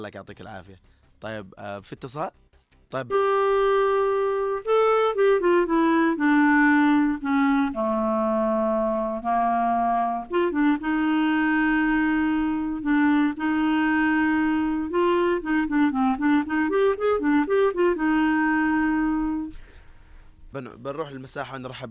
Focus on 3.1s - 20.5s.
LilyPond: \new Staff \with { instrumentName = "clarinet" } { \time 4/4 \tempo 4 = 117 g'2. a'4 | g'8 f'8 e'4 d'2 | cis'4 a2. | ais2 f'8 d'8 dis'4~ |
dis'2. d'4 | dis'2. f'4 | dis'8 d'8 c'8 d'8 dis'8 g'8 gis'8 d'8 | g'8 f'8 dis'2. | }